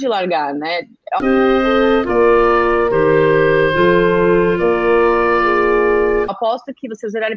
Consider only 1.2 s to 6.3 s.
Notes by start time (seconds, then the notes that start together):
1.20 C4 G4 C5 D#5
1.63 A4
2.04 A#3 F4 A#4 D5
2.90 D#3 G4 C5
3.73 F3 F4 A4
4.58 A#3 A#4 D5
5.43 G#4